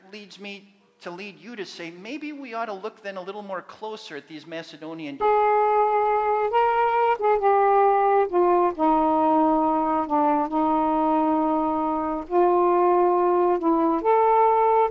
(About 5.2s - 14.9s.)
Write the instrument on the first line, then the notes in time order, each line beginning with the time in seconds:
saxophone
5.20 G#4
6.50 A#4
7.19 G#4
7.38 G4
8.28 F4
8.74 D#4
10.06 D4
10.47 D#4
12.27 F4
13.58 E4
14.01 A4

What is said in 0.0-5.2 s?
leads me to lead you to say maybe we ought to look then a little more closer at these Macedonian